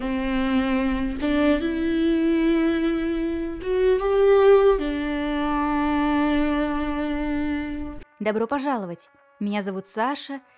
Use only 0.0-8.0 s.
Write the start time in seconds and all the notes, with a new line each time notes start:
0.00 C4
1.21 D4
1.60 E4
3.61 F#4
3.99 G4
4.79 D4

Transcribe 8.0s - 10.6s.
Добро пожаловать! Меня зовут Саша,